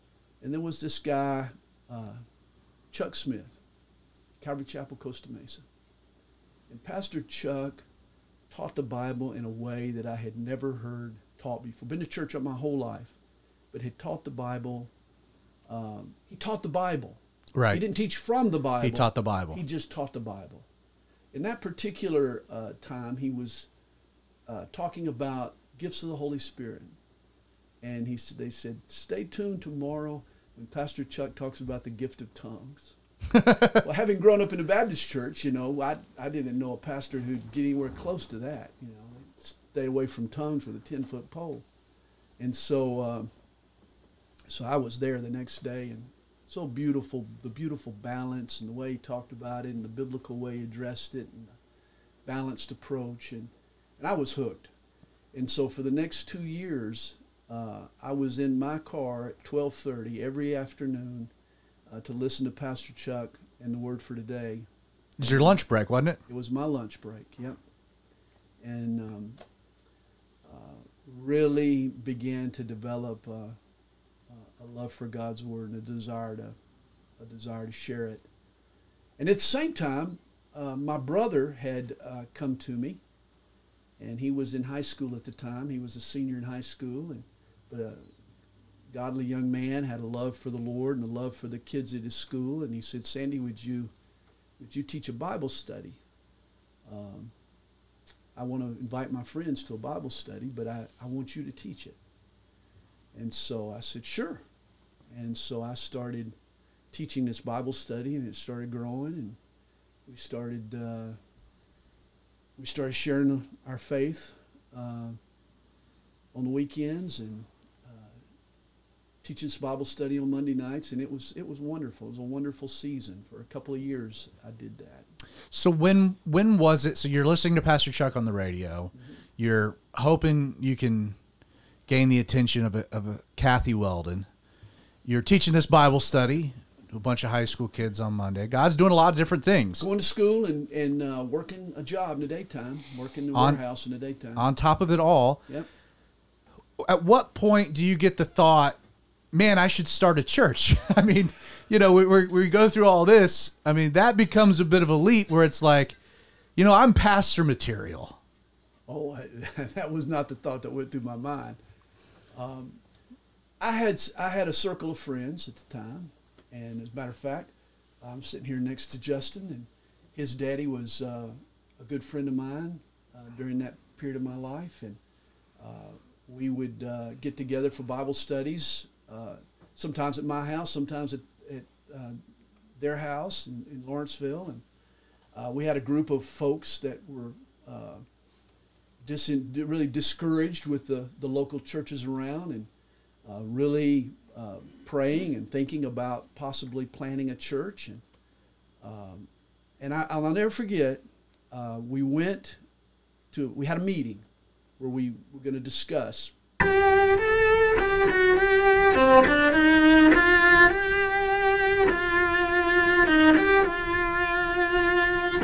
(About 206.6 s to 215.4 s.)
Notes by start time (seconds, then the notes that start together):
206.60 G4
207.18 A4
207.79 G4
208.09 F#4
208.37 G4
208.94 C4
209.27 D4
209.52 D#4
210.15 F4
210.70 G4
211.89 F4
213.06 D#4
213.37 G4
213.64 F4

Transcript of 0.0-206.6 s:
and there was this guy, uh, Chuck Smith, Calvary Chapel, Costa Mesa. And Pastor Chuck taught the Bible in a way that I had never heard taught before. Been to church my whole life, but had taught the Bible. Um, he taught the Bible. Right. He didn't teach from the Bible. He taught the Bible. He just taught the Bible. In that particular uh, time, he was uh, talking about gifts of the Holy Spirit, and he said, "They said, stay tuned tomorrow when Pastor Chuck talks about the gift of tongues." well, having grown up in a Baptist church, you know, I I didn't know a pastor who'd get anywhere close to that. You know, stay away from tongues with a ten foot pole, and so. Um, so I was there the next day, and so beautiful, the beautiful balance and the way he talked about it, and the biblical way he addressed it, and the balanced approach, and and I was hooked. And so for the next two years, uh, I was in my car at twelve thirty every afternoon uh, to listen to Pastor Chuck and the Word for Today. It was your lunch break, wasn't it? It was my lunch break. Yep. And um, uh, really began to develop uh, uh, a love for God's word and a desire to a desire to share it. And at the same time, uh, my brother had uh, come to me, and he was in high school at the time. He was a senior in high school, and but a godly young man had a love for the Lord and a love for the kids at his school. And he said, "Sandy, would you would you teach a Bible study?" Um, I want to invite my friends to a Bible study, but I, I want you to teach it. And so I said, sure. And so I started teaching this Bible study, and it started growing, and we started uh, we started sharing our faith uh, on the weekends and teaching this Bible study on Monday nights, and it was it was wonderful. It was a wonderful season. For a couple of years, I did that. So when when was it? So you're listening to Pastor Chuck on the radio. You're hoping you can gain the attention of a, of a Kathy Weldon. You're teaching this Bible study to a bunch of high school kids on Monday. God's doing a lot of different things. Going to school and, and uh, working a job in the daytime, working in the On- warehouse in the daytime. On top of it all, yep. at what point do you get the thought, man, I should start a church? I mean, you know, we, we, we go through all this. I mean, that becomes a bit of a leap where it's like, you know, I'm pastor material. Oh, I, that was not the thought that went through my mind. Um, I had I had a circle of friends at the time, and as a matter of fact, I'm sitting here next to Justin, and his daddy was uh, a good friend of mine uh, during that period of my life, and uh, we would uh, get together for Bible studies, uh, sometimes at my house, sometimes at, at uh, their house in, in Lawrenceville, and uh, we had a group of folks that were uh, really discouraged with the, the local churches around and uh, really uh, praying and thinking about possibly planting a church. And, um, and I, I'll never forget, we went to, we had a meeting where we were going to discuss